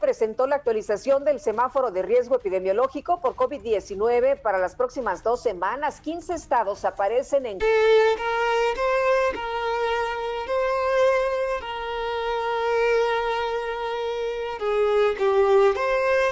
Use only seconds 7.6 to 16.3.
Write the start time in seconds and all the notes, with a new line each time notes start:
7.60 A4
8.17 A#4
8.76 C5
9.34 A#4
10.46 C5
11.60 A#4
14.58 G#4
15.18 G4
15.75 C5